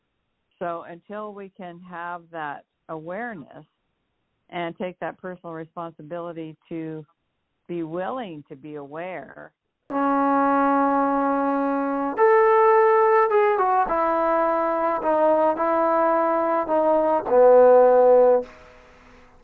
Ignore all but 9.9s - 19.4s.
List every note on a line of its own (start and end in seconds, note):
9.90 12.16 C#4
12.17 13.30 A4
13.30 13.57 G#4
13.57 13.86 F#4
13.88 15.01 E4
15.02 15.56 D#4
15.56 16.66 E4
16.66 17.23 D#4
17.29 18.42 B3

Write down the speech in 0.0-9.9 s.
So until we can have that awareness and take that personal responsibility to be willing to be aware